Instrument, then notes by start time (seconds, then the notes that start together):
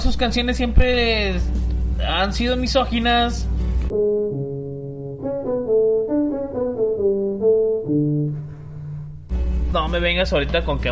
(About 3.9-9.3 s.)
tuba
3.90 G#3
4.31 C#3
5.22 C#4
5.45 B3
5.66 A3
6.08 D4
6.30 C#4
6.54 B3
6.76 A3
6.97 G3
7.40 A3
7.85 D3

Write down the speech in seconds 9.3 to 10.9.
No me vengas ahorita con que